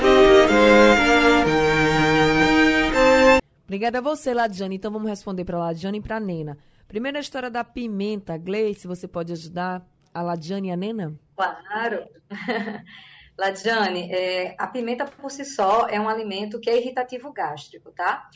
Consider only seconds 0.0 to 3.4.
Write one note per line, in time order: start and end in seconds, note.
0.00 0.25 C4
0.00 0.97 D#4
0.00 0.49 G4
0.00 0.47 D#5
0.25 0.48 A#3
0.47 0.97 G#3
0.47 0.95 C5
0.47 1.44 F5
0.95 1.45 A#3
0.95 1.46 D4
0.95 2.90 A#4
1.45 2.43 D#3
1.45 3.40 D#4
1.45 2.92 G5
2.43 2.92 D#4
2.92 3.40 C4
2.92 3.40 C5
2.92 3.40 A5